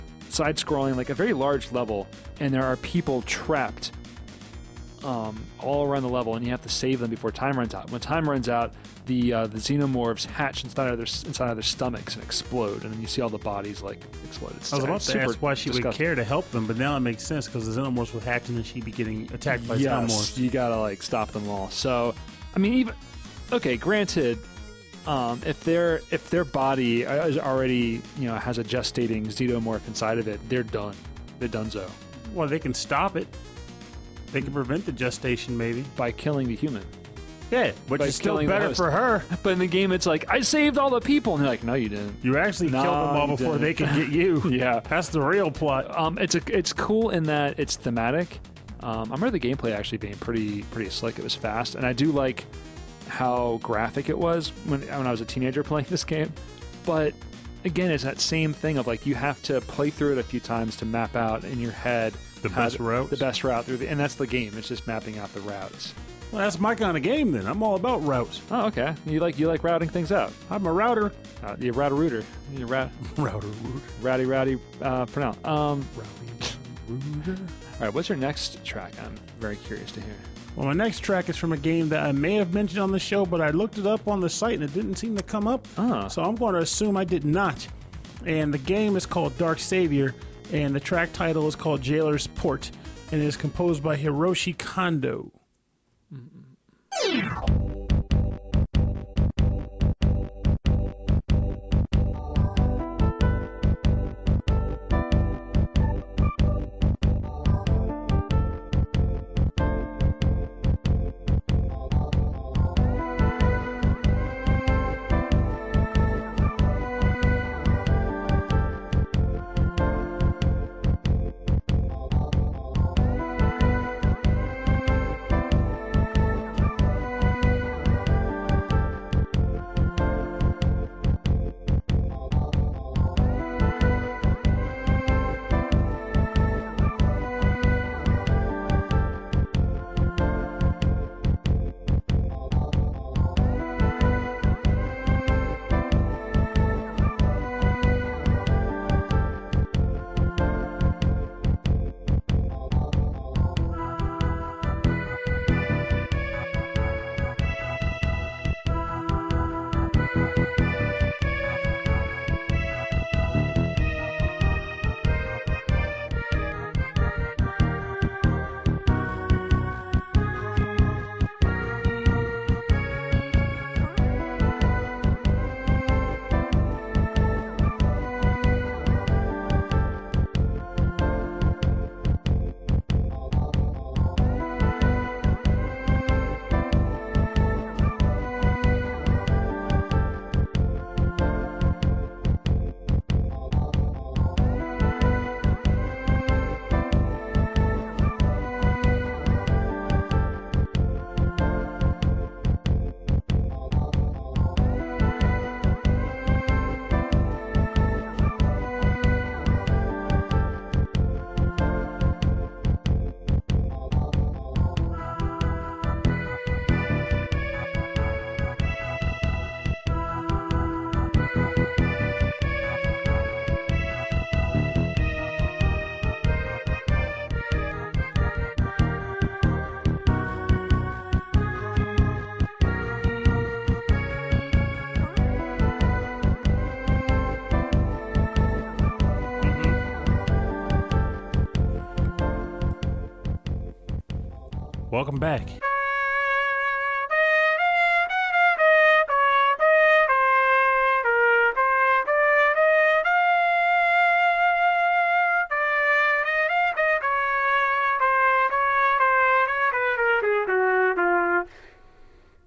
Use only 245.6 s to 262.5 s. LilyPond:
\new Staff \with { instrumentName = "trumpet" } { \time 4/4 \tempo 4 = 121 cis''2. dis''4 | f''4 fis''8 f''8 dis''4 cis''4 | dis''4 c''2 ais'4 | c''4 d''4 dis''4 f''4~ |
f''1 | d''4. dis''8 f''8 dis''8 cis''4~ | cis''4 c''4 cis''4 c''4 | cis''8 b'8 ais'8 gis'8 fis'4 f'4 | }